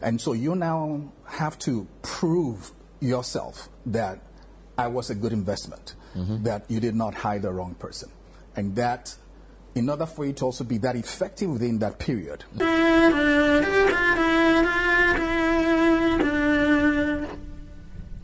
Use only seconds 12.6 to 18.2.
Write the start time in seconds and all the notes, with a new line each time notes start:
12.60 E4
13.11 D4
13.62 G4
13.91 F4
14.16 E4
14.64 F4
15.17 E4
16.21 D4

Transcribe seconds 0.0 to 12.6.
And so you now have to prove yourself that I was a good investment, mm-hmm. that you did not hire the wrong person. And that, in order for you to also be that effective within that period,